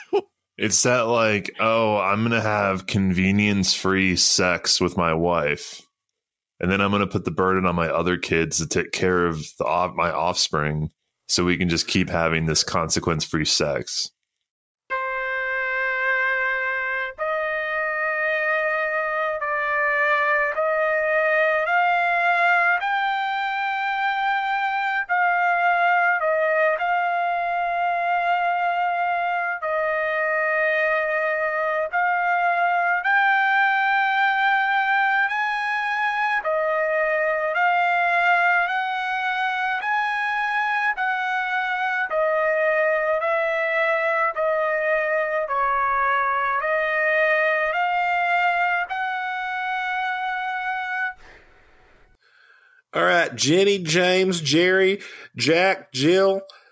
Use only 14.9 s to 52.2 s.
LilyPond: \new Staff \with { instrumentName = "trumpet" } { \time 4/4 \tempo 4 = 53 c''2 dis''2 | d''4 dis''4 f''4 g''4~ | g''4 f''4 dis''8 f''4.~ | f''4 dis''2 f''4 |
g''2 gis''4 dis''4 | f''4 fis''4 gis''4 fis''4 | dis''4 e''4 dis''4 cis''4 | dis''4 f''4 fis''2 | }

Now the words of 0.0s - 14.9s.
It's that like, oh, I'm gonna have convenience free sex with my wife, and then I'm gonna put the burden on my other kids to take care of the my offspring, so we can just keep having this consequence free sex.